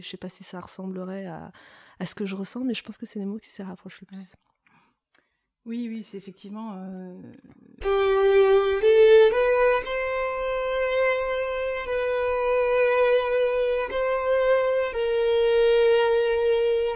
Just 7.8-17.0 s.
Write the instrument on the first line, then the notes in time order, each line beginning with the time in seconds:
violin
7.83 G4
8.81 A4
9.31 B4
9.85 C5
11.85 B4
13.91 C5
14.92 A#4